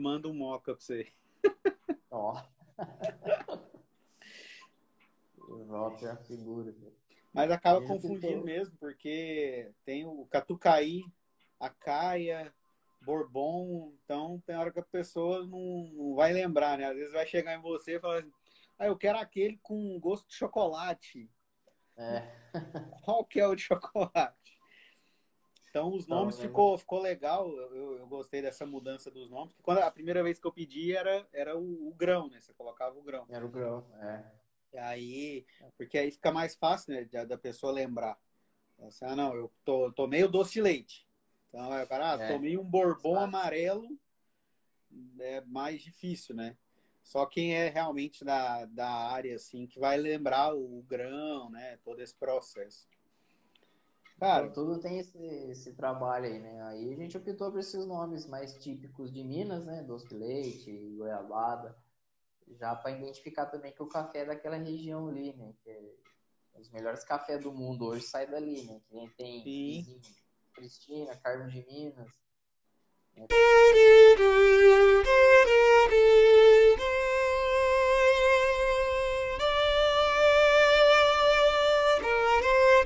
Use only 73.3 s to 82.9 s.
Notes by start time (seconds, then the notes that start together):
73.30 A#4
73.72 A4
74.17 G4
75.04 C5
75.45 A#4
75.89 A4
76.78 C5
79.39 D5
82.02 A#4
82.41 C5